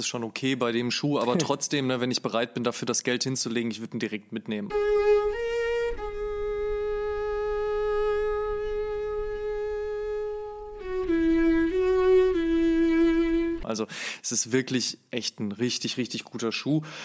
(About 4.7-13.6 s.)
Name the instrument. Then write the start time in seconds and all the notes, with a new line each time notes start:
viola
4.70 G#4
5.33 A#4
5.97 G#4
10.80 F#4
11.08 E4
11.71 F#4
12.33 E4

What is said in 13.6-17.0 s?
Also es ist wirklich echt ein richtig, richtig guter Schuh.